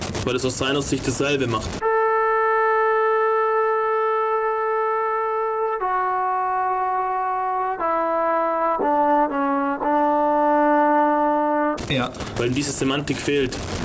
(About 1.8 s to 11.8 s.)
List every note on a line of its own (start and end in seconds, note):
1.80 5.80 A4
5.80 7.79 F#4
7.79 8.79 E4
8.81 9.29 D4
9.29 9.79 C#4
9.83 11.77 D4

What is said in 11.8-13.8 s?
Ja. Weil diese Semantik fehlt.